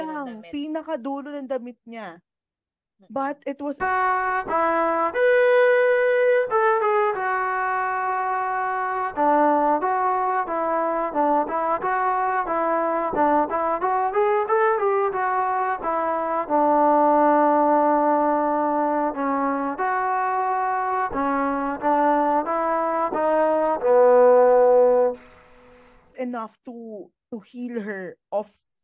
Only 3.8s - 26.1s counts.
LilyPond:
\new Staff \with { instrumentName = "trombone" } { \time 4/4 \tempo 4 = 90 fis'4 e'4 b'2 | a'8 gis'8 fis'2. | d'4 fis'4 e'4 d'8 e'8 | fis'4 e'4 d'8 e'8 fis'8 gis'8 |
a'8 g'8 fis'4 e'4 d'4~ | d'2. cis'4 | fis'2 cis'4 d'4 | e'4 dis'4 b2 | }